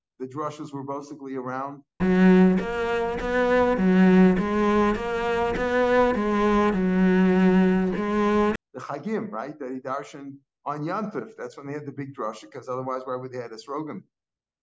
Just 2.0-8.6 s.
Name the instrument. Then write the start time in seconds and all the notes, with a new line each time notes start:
cello
2.00 F#3
2.59 A#3
3.20 B3
3.77 F#3
4.38 G#3
4.95 A#3
5.56 B3
6.14 G#3
6.73 F#3
7.95 G#3